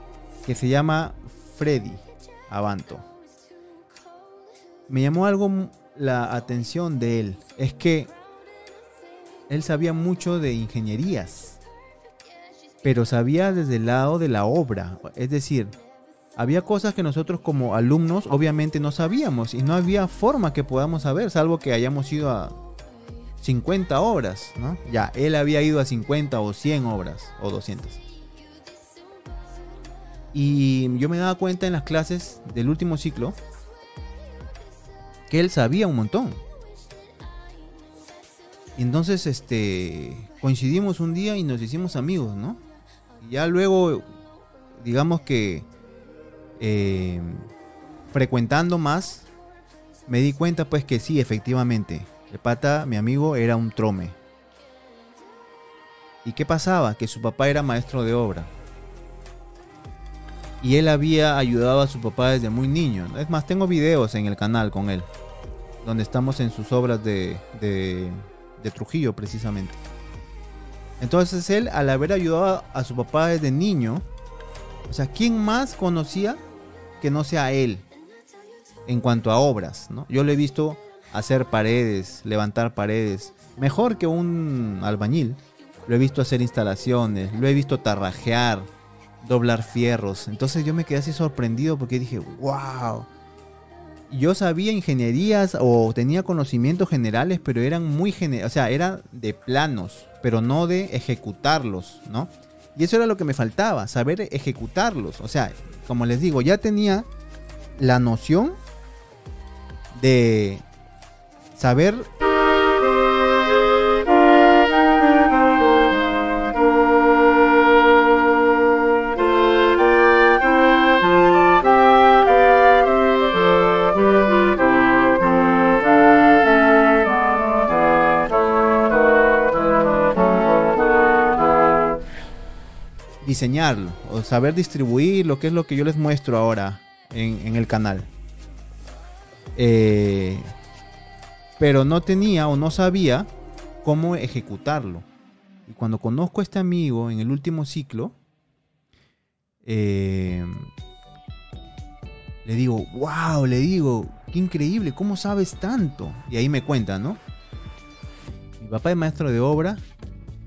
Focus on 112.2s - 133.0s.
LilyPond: <<
  \new Staff \with { instrumentName = "flute" } { \time 4/4 \tempo 4 = 97 dis''2. f''4 | g''2 f''2~ | f''1~ | f''16 g''2 a''4 g''8.~ |
g''16 f''4 e''8 d''2~ d''16 | c''2 f''4 e''4 | d''2 cis''4 b'4~ | b'4 a'2 gis'4 | }
  \new Staff \with { instrumentName = "oboe" } { \time 4/4 ais'4 c''2 ais'4~ | ais'4 c''2 ais'4~ | ais'2.~ ais'16 c''8.~ | c''16 d''4 c''4. d''8 e''8.~ |
e''16 d''4 c''4.~ c''16 b'4 | g'4 a'2.~ | a'4 gis'4 e'4 fis'4 | e'8 d'8 cis'4 fis'4 e'4 | }
  \new Staff \with { instrumentName = "clarinet" } { \time 4/4 g'2 gis'4 f'4 | dis'2. d'4~ | d'2.~ d'16 f'8.~ | f'4~ f'16 e'4 f'4 g'8.~ |
g'2 a'4 g'8 f'8 | e'4 c'4 d'4 cis'4 | b8 a8 b4 a2 | gis4 a4 b2 | }
  \new Staff \with { instrumentName = "bassoon" } { \time 4/4 dis'4 c'2 d'4 | dis'8 d'8 c'8 ais8 gis4 ais4~ | ais2.~ ais16 a8.~ | a16 ais4 c'4 f4 c'8.~ |
c'16 b4 c'8. f4 g4 | c4 f4 d4 a4 | gis4 e4 a4 dis4 | e4 fis8 e8 dis4 e4 | }
>>